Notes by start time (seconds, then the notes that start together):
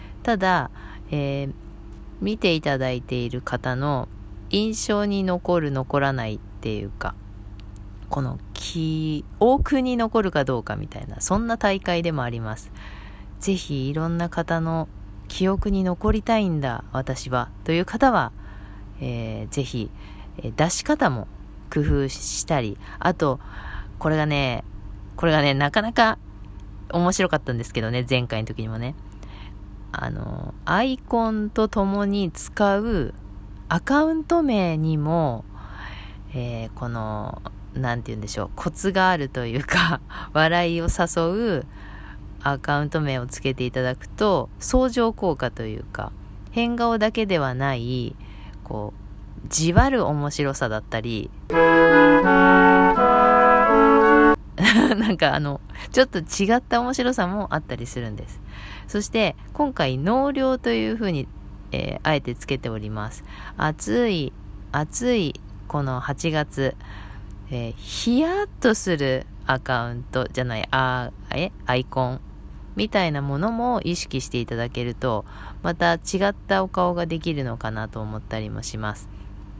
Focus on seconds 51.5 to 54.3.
51.50 E3 E4 G#4 B4
51.87 D4
52.21 F#3 C#4 F#4 A4
52.94 G#3 B3 E4 B4
53.64 A3 C#4 C#5
54.00 D4 F#4